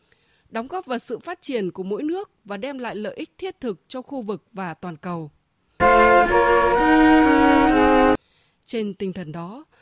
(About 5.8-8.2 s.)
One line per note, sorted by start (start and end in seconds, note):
5.80 6.24 A3
5.80 6.75 F4
5.80 6.25 C5
5.80 6.28 F5
6.28 6.78 A#3
6.28 7.70 A#4
6.28 6.74 C#5
6.74 8.15 D#4
6.74 7.24 D#4
6.74 8.15 F#5
7.24 7.69 C#4
7.69 8.15 C4
7.69 8.15 G#4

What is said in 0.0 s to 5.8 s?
Đóng góp vào sự phát triển của mỗi nước và đem lại lợi ích thiết thực cho khu vực và toàn cầu.